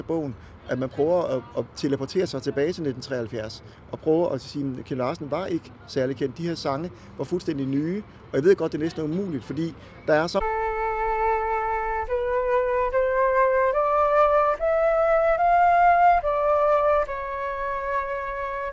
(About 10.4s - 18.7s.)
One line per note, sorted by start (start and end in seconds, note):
10.40 12.06 A4
12.08 12.91 B4
12.92 13.72 C5
13.72 14.56 D5
14.59 15.37 E5
15.37 16.21 F5
16.22 17.05 D5
17.07 18.72 C#5